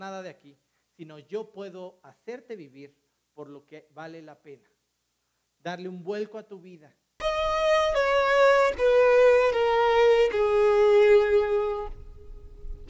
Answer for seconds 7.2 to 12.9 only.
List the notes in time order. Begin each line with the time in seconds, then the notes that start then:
7.20 D#5
7.94 C#5
8.78 B4
9.52 A#4
10.31 G#4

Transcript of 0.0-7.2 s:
nada de aquí, sino yo puedo hacerte vivir por lo que vale la pena. Darle un vuelco a tu vida,